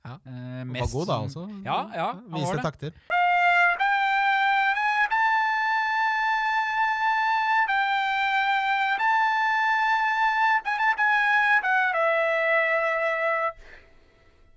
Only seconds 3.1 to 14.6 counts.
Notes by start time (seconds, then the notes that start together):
3.10 F5
3.78 G5
4.75 G#5
5.10 A5
7.67 G5
8.98 A5
10.64 G#5
10.78 A5
10.97 G#5
11.62 F#5
11.93 E5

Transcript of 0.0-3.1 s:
Ja. Uh, mest, var god da altså. Ja, ja, Viste takter.